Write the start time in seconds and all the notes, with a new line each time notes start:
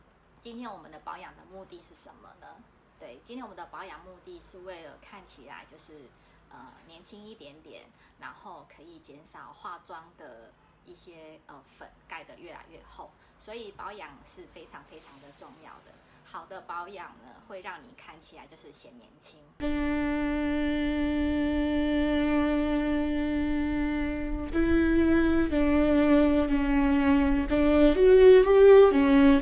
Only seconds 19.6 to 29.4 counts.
19.60 D4
24.53 E4
25.50 D4
26.49 C#4
27.50 D4
27.95 F#4
28.44 G4
28.91 C#4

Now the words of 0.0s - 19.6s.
今天我们的保养的目的是什么呢？对，今天我们的保养目的是为了看起来就是呃年轻一点点，然后可以减少化妆的。一些呃粉盖得越来越厚，所以保养是非常非常的重要的。好的保养呢，会让你看起来就是显年轻。